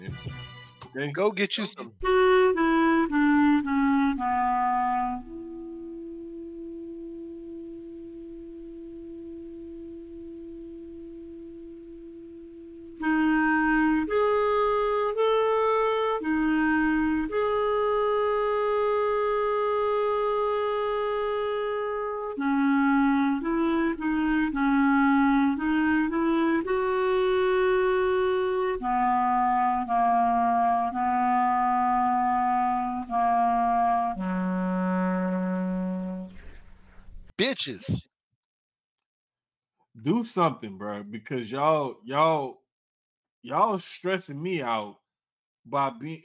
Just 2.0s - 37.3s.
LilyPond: \new Staff \with { instrumentName = "clarinet" } { \time 4/4 \tempo 4 = 56 fis'8 e'8 d'8 cis'8 b4 e'4~ | e'1~ | e'2~ e'16 dis'4 gis'8.~ | gis'16 a'4 dis'4 gis'4.~ gis'16~ |
gis'2. cis'4 | e'8 dis'8 cis'4 dis'8 e'8 fis'4~ | fis'4 b4 ais4 b4~ | b4 ais4 fis2 | }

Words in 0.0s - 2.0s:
the internet. Okay? Go get you some